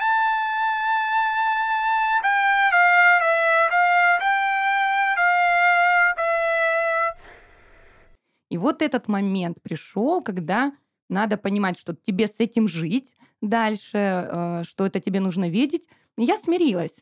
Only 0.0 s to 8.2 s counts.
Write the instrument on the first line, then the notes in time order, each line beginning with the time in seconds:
trumpet
0.00 A5
2.23 G5
2.71 F5
3.20 E5
3.70 F5
4.19 G5
5.16 F5
6.17 E5